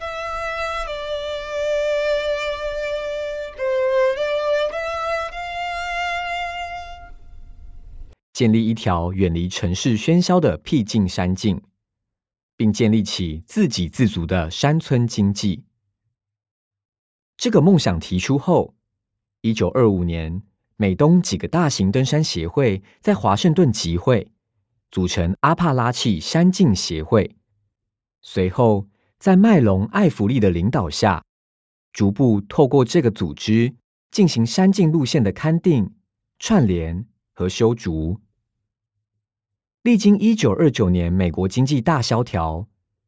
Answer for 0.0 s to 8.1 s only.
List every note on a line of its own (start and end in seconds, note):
0.00 0.86 E5
0.86 3.54 D5
3.57 4.16 C5
4.16 4.72 D5
4.72 5.31 E5
5.31 7.09 F5